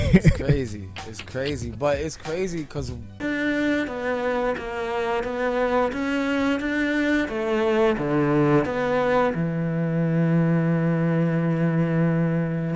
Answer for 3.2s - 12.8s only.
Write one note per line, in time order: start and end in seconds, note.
3.20 3.87 D4
3.87 4.55 B3
4.57 5.23 A#3
5.23 5.91 B3
5.92 6.59 C#4
6.59 7.28 D4
7.28 7.96 A3
7.97 8.65 D3
8.65 9.33 B3
9.34 12.75 E3